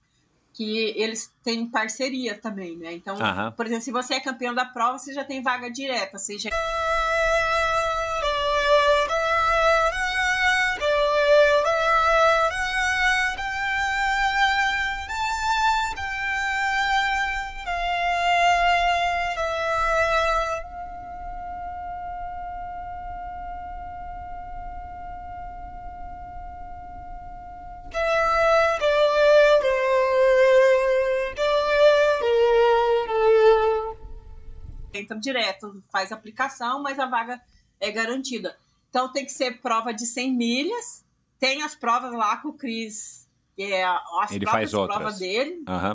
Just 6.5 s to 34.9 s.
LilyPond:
\new Staff \with { instrumentName = "violin" } { \time 4/4 \tempo 4 = 70 e''2 d''4 e''4 | fis''4 d''4 e''4 fis''4 | g''2 a''4 g''4~ | g''4 f''2 e''4~ |
e''8 f''2.~ f''8~ | f''1~ | f''4 e''4 d''4 c''4~ | c''4 d''4 ais'4 a'4 | }